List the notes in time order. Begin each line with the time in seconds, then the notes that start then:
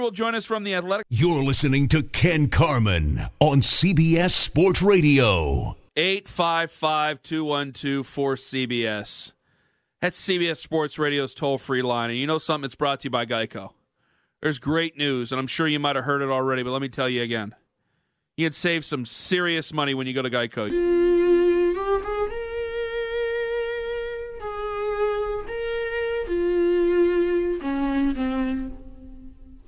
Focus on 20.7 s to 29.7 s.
20.70 F4
21.75 G4
22.03 G#4
22.30 A#4
24.40 G#4
25.47 A#4
26.27 F4
27.61 C#4
28.15 C4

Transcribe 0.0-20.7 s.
will join us from the Athletic. You're listening to Ken Carman on CBS Sports Radio. 855 212 cbs That's CBS Sports Radio's toll free line. And you know something? It's brought to you by Geico. There's great news, and I'm sure you might have heard it already, but let me tell you again. You can save some serious money when you go to Geico.